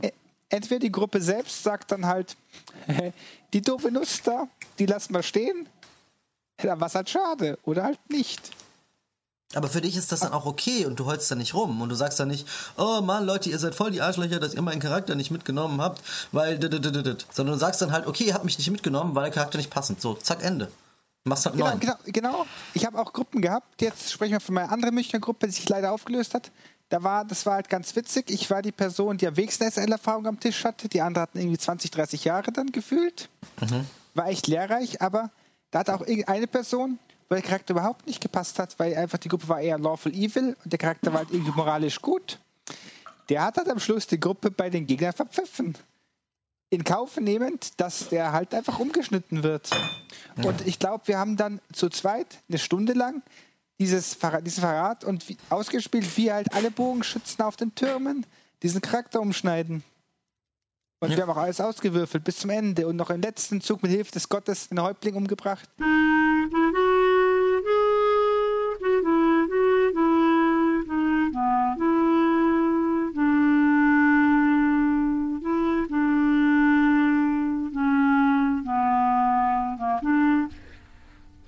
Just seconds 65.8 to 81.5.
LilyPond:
\new Staff \with { instrumentName = "clarinet" } { \time 4/4 \tempo 4 = 131 dis'4. e'8 fis'2 | gis'2~ gis'8 fis'8 e'4 | fis'4 e'2 dis'4 | b4 e'2. |
d'1~ | d'4 e'4 d'2~ | d'2 cis'2 | b2~ b8 ais8 d'4 | }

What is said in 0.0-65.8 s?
Entweder die Gruppe selbst sagt dann halt, die doofe Nuss da, die lassen wir stehen. Ja, was halt schade. Oder halt nicht. Aber für dich ist das dann auch okay und du holst da nicht rum und du sagst dann nicht, oh Mann, Leute, ihr seid voll die Arschlöcher, dass ihr meinen Charakter nicht mitgenommen habt, weil sondern du sagst dann halt, okay, ihr habt mich nicht mitgenommen, weil der Charakter nicht passend. So, zack, Ende. Machst halt genau, neun. genau, genau. Ich habe auch Gruppen gehabt. Jetzt sprechen wir von meiner anderen Münchner Gruppe, die sich leider aufgelöst hat da war, das war halt ganz witzig. Ich war die Person, die am wenigsten SL-Erfahrung am Tisch hatte. Die anderen hatten irgendwie 20, 30 Jahre dann gefühlt. Mhm. War echt lehrreich, aber Da hat auch eine Person, wo der Charakter überhaupt nicht gepasst hat, weil einfach die Gruppe war eher lawful evil und der Charakter war halt irgendwie moralisch gut. Der hat halt am Schluss die Gruppe bei den Gegnern verpfiffen. In Kauf nehmend, dass der halt einfach umgeschnitten wird. Und ich glaube, wir haben dann zu zweit eine Stunde lang dieses Verrat, diesen Verrat und wie, ausgespielt, wie halt alle Bogenschützen auf den Türmen diesen Charakter umschneiden. Und ja. wir haben auch alles ausgewürfelt bis zum Ende und noch im letzten Zug mit Hilfe des Gottes den Häuptling umgebracht.